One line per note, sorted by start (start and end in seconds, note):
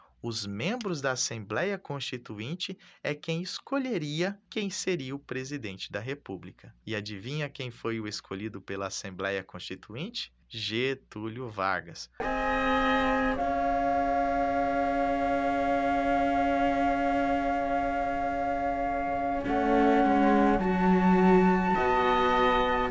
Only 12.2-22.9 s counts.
12.20 13.39 C4
12.20 19.42 G#4
12.20 13.34 D#5
12.20 13.35 G#5
13.34 19.45 C#4
13.34 21.71 C#5
13.34 19.42 F5
19.44 20.04 A3
19.44 20.59 C#4
19.44 20.58 F#5
20.04 20.58 G#3
20.58 21.74 F#3
20.58 22.90 F#4
20.58 22.89 A5
21.74 22.90 B3
21.74 22.89 D#5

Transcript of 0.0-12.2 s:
os membros da Assembleia Constituinte é quem escolheria quem seria o presidente da República. E adivinha quem foi o escolhido pela Assembleia Constituinte? Getúlio Vargas.